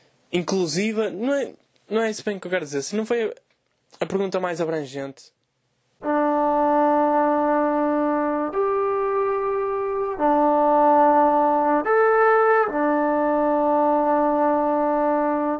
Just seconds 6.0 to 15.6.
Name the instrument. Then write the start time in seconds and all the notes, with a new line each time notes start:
trombone
6.03 D4
8.52 G4
10.18 D4
11.84 A4
12.68 D4